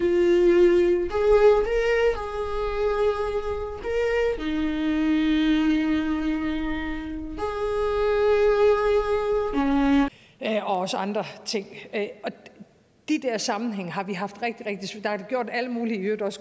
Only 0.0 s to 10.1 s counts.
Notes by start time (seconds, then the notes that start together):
0.00 F4
1.09 G#4
1.65 A#4
2.15 G#4
3.83 A#4
4.38 D#4
7.38 G#4
9.53 C#4